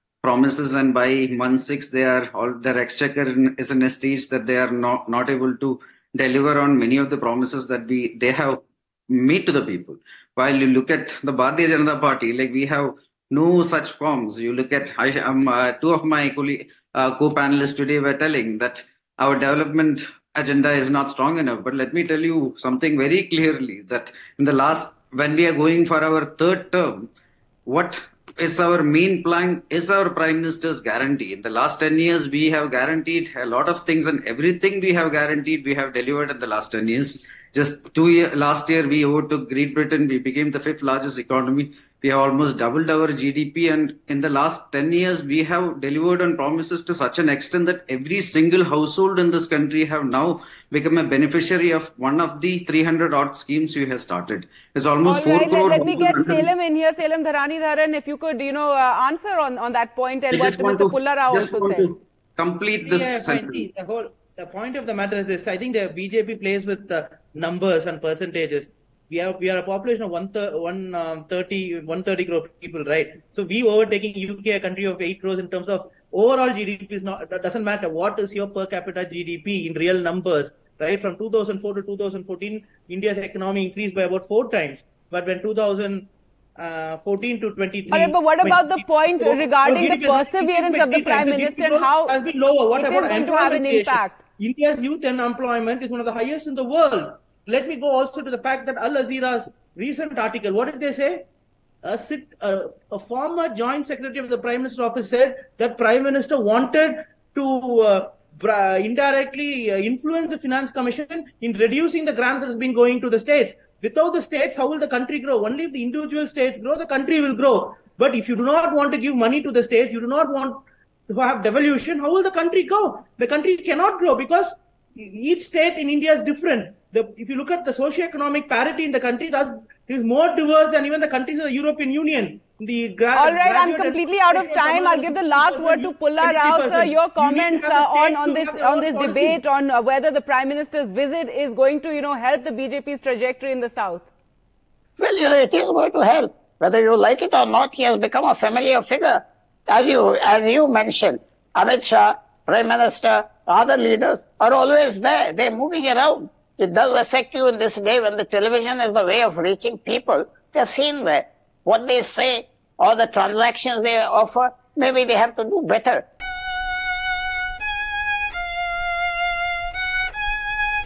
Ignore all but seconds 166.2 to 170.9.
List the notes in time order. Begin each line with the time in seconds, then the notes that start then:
166.20 F#5
167.59 G#5
168.32 F5
169.73 F#5
170.13 G#5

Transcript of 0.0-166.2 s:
promises and by month six they are all their exchequer is in a stage that they are not not able to deliver on many of the promises that we they have made to the people. While you look at the Bharatiya Janata Party like we have no such forms you look at I, um, uh, two of my uh, co-panelists today were telling that our development agenda is not strong enough. But let me tell you something very clearly that in the last when we are going for our third term what is our main plan, is our Prime Minister's guarantee. In the last 10 years, we have guaranteed a lot of things and everything we have guaranteed, we have delivered in the last 10 years. Just two year, last year we overtook Great Britain. We became the fifth largest economy. We have almost doubled our GDP. And in the last 10 years, we have delivered on promises to such an extent that every single household in this country have now become a beneficiary of one of the 300 odd schemes we have started. It's almost All 4 right, crore let, let me get under- Salem in here. Salem Dharani Dharan, if you could, you know, uh, answer on, on that point and I what just want Mr. to, Pulla just also want said. to complete this Yeah, sentence. See, the whole the point of the matter is this. I think the BJP plays with uh, numbers and percentages. We have we are a population of one thir- one um, 30 130 crore people, right? So we overtaking UK, a country of eight crores in terms of overall GDP is not. That doesn't matter. What is your per capita GDP in real numbers, right? From 2004 to 2014, India's economy increased by about four times. But when 2014 to 23, All right, but what about the point no, regarding the perseverance of the Prime Minister and how has been lower. What it about is going to have an impact? India's youth unemployment is one of the highest in the world. Let me go also to the fact that Al Jazeera's recent article, what did they say? A, sit, a, former joint secretary of the Prime Minister office said that Prime Minister wanted to uh, indirectly uh, influence the Finance Commission in reducing the grants that has been going to the states. Without the states, how will the country grow? Only if the individual states grow, the country will grow. But if you do not want to give money to the states, you do not want to have devolution, how will the country grow? The country cannot grow because each state in India is different. The, if you look at the socio-economic parity in the country, that is more diverse than even the countries of the European Union. The gra- All right, I'm completely out of time. I'll give the last word to 20%, Pulla Rao, sir. Your You need to comments have uh, on, on this on this policy. debate on uh, whether the Prime Minister's visit is going to, you know, help the BJP's trajectory in the South. Well, you know, it is going to help. Whether you like it or not, he has become a familiar figure. As you, as you mentioned, Amit Shah, Prime Minister, other leaders are always there. They're moving around. It does affect you in this day when the television is the way of reaching people. They're seen there. What they say or the transactions they offer, maybe they have to do better.